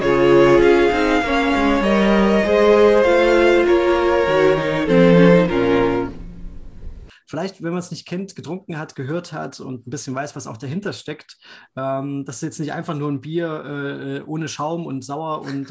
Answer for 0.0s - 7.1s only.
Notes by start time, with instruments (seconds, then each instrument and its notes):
0.00 cello C#3, viola F4, violin G#4 C#5
0.59 cello C#4, violin F5
0.92 cello C4, viola D#4
1.21 cello A#3, viola C#4, violin C#5
1.55 cello G#3
1.80 cello G3, viola A#4, violin D#5
2.44 cello G#3, viola G#4, violin C5
3.03 cello A3, viola F4, violin F5
3.65 cello A#3, violin A#4 C#5
4.27 cello D#3, viola F#4
4.56 viola D#4
4.85 cello F3, viola C4, violin A4 C5
5.16 viola C#4
5.32 viola D#4
5.47 cello A#2, viola C#4, violin F4 A#4